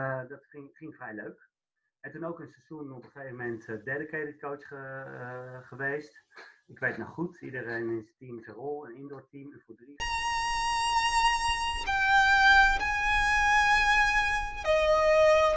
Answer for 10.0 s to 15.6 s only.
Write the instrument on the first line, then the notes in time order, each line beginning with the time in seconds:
violin
10.00 A#5
11.86 G5
12.79 G#5
14.64 D#5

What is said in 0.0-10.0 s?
dat ging, ging vrij leuk. En toen ook een seizoen op een gegeven moment uh, dedicated coach ge, geweest. Ik weet nog goed, iedereen in zijn team zijn rol, een indoor team, voor drie